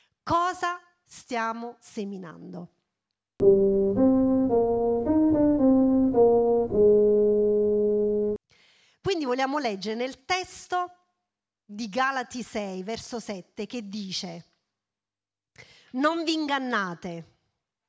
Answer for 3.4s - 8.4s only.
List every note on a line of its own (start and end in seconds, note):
3.40 3.95 G3
3.96 4.49 C4
4.49 5.04 A#3
5.05 5.33 D#4
5.33 5.58 D4
5.58 6.13 C4
6.13 6.69 A#3
6.72 8.36 G#3